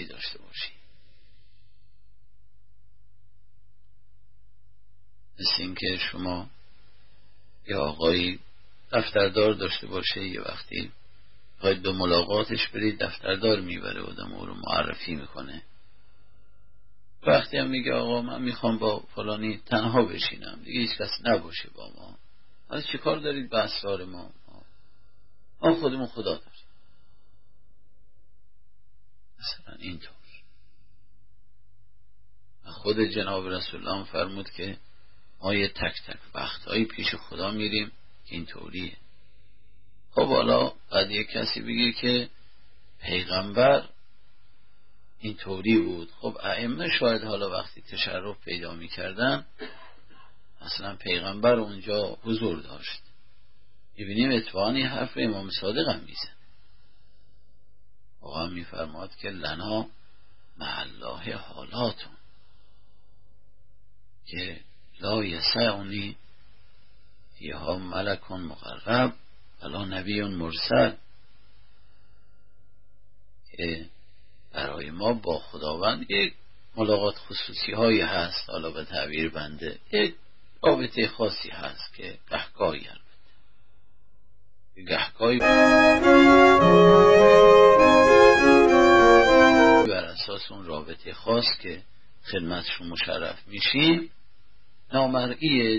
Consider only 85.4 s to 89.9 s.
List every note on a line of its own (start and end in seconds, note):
85.40 86.00 C4
85.40 85.99 D#4
85.40 86.00 D#5
85.40 85.99 G#5
85.99 86.60 C#4
85.99 86.29 F4
85.99 87.18 C#5
85.99 86.59 F5
86.29 86.59 F#4
86.59 86.89 F3
86.59 87.76 G#4
86.59 87.78 D#5
86.89 87.18 F#3
87.18 87.78 G#3
87.18 88.37 C5
87.76 88.07 C4
87.76 88.05 D#4
87.76 88.67 G#5
88.05 88.37 F4
88.05 88.35 G#4
88.36 88.65 C#4
88.36 89.25 F4
88.36 88.68 G#4
88.65 88.94 C4
88.65 89.24 C#5
88.65 89.85 G5
88.99 89.28 A#3
89.24 89.85 C4
89.24 89.85 E4
89.24 89.54 C5
89.55 89.85 A#4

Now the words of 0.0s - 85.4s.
داشته باشیم مثل اینکه شما یه آقایی دفتردار داشته باشه یه وقتی باید به ملاقاتش برید دفتردار می‌بره آدم او رو معرفی می‌کنه. وقتی هم میگه آقا من می‌خوام با فلانی تنها بشینم دیگه هیچ کس نباشه با ما. از چه کار دارید به اسرار ما؟ ما خودمون خدا داریم. مثلا اینطور. خود جناب رسول الله فرمود که ما یه تک تک وقتهایی پیش خدا میریم. که اینطوریه خب حالا بعد یه کسی بگه که پیغمبر اینطوری بود. خب ائمه شاید حالا وقتی تشرف پیدا می‌کردن اصلا پیغمبر اونجا حضور داشت. می‌بینیم اتفاقی حرف امام صادق هم میزن آقا میفرماد که لنا محله حالاتون که لا یسعنی فیها ملک مقرب ولا نبی مرسل. که برای ما با خداوند یک ملاقات خصوصی هایی هست حالا به تعبیر بنده یک رابطه خاصی هست که گهگاهی گهگاهی